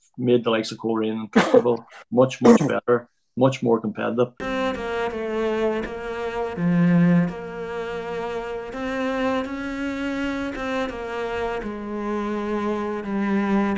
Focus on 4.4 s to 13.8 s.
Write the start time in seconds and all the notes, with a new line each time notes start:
4.40 C4
4.75 A#3
5.11 A3
5.85 A#3
6.56 F3
7.28 A#3
8.72 C4
9.44 C#4
10.55 C4
10.89 A#3
11.63 G#3
13.04 G3